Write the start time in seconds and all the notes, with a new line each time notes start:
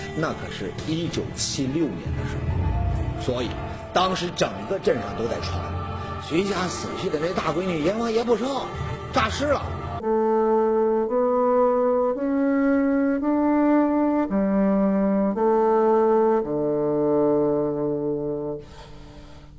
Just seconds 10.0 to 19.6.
10.00 A3
11.07 B3
12.14 C#4
13.20 D4
14.29 G3
15.34 A3
16.43 D3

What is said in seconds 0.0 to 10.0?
那可是一九七六年的事儿。所以，当时整个镇上都在传，徐家死去的那大闺女阎王爷不收，诈尸了，